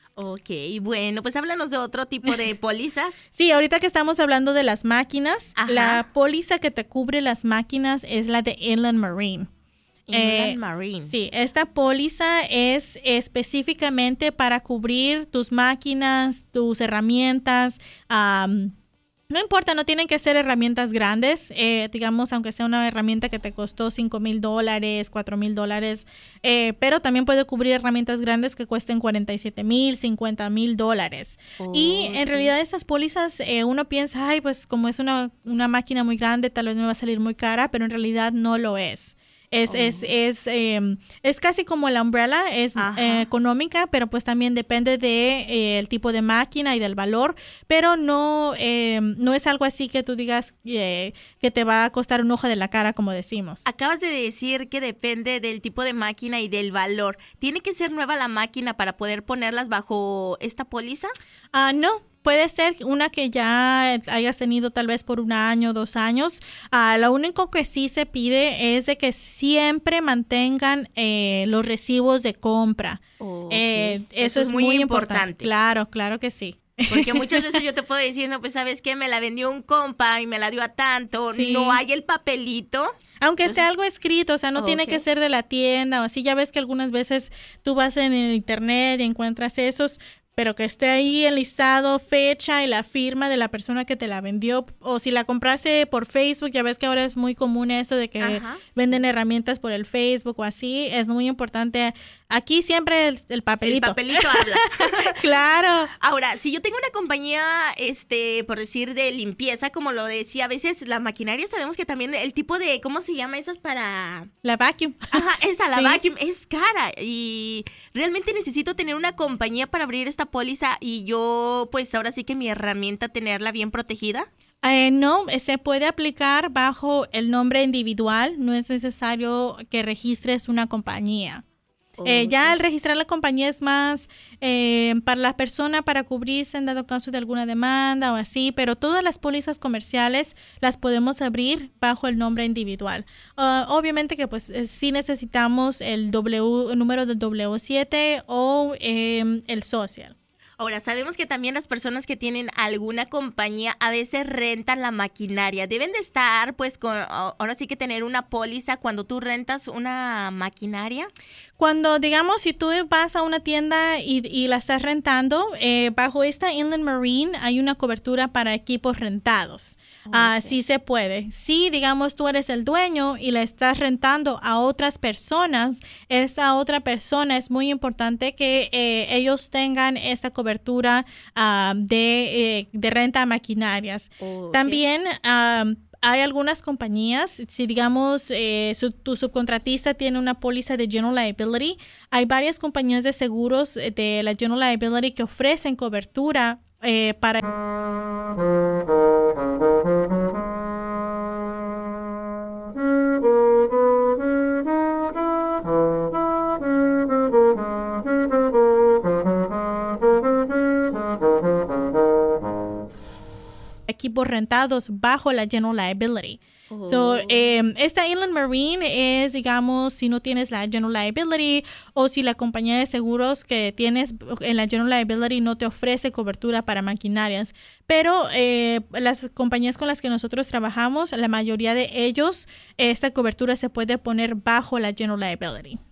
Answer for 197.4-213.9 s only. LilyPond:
\new Staff \with { instrumentName = "bassoon" } { \time 4/4 \tempo 4 = 124 gis2 f4 dis4 | cis8 dis8 f8 fis8 gis2~ | gis2. cis'4 | ais4 b4 cis'4 dis'4 |
e'4 e4 e'4 cis'4 | c'8 ais8 gis4 cis'8 c'8 ais4 | f8 fis8 gis4 ais8 c'8 cis'4 | gis8 dis8 f8 cis8 dis4 gis,4 | }